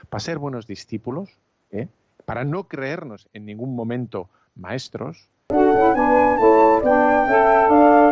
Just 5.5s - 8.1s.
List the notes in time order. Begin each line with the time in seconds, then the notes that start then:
5.50 D4 F#4 A4 F#5
5.74 C#4 E4
5.94 B3 D4 B4 G#5
6.36 A3 E4 C#5 A5
6.80 B3 D4 D5 G5
7.26 C#4 A4 E5
7.68 D4 D5 F5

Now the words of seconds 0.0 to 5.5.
Para ser buenos discípulos, para no creernos en ningún momento maestros,